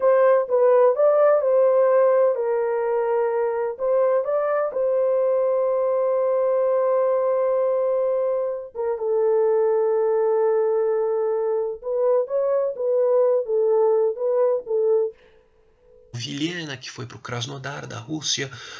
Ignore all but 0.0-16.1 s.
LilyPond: \new Staff \with { instrumentName = "horn" } { \time 4/4 \tempo 4 = 127 c''4 b'4 d''4 c''4~ | c''4 ais'2. | c''4 d''4 c''2~ | c''1~ |
c''2~ c''8 ais'8 a'4~ | a'1~ | a'4 b'4 cis''4 b'4~ | b'8 a'4. b'4 a'4 | }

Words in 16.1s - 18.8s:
Vilhena, que foi para o Krasnodar da Rússia,